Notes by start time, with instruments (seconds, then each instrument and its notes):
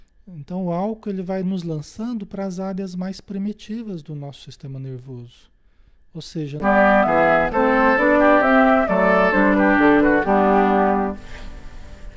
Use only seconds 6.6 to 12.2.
6.60 bassoon G3, clarinet B3, oboe G4, flute D5
7.02 bassoon E3, oboe G#4, flute E5
7.50 bassoon A3, clarinet C4, oboe A4, flute C5
7.97 bassoon B3, clarinet D4, flute D5
8.19 oboe G4
8.40 bassoon C4, clarinet C4, flute E5
8.86 bassoon F#3, clarinet A3, oboe A4, flute D5
9.31 bassoon G3, clarinet D4, flute C5
9.53 oboe G4, flute B4
9.77 bassoon D3, flute A4
10.00 oboe F#4, flute B4
10.23 bassoon G3, clarinet B3, oboe D4, flute G4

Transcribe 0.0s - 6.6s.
Então o álcool ele vai nos lançando para as áreas mais primitivas do nosso sistema nervoso. Ou seja,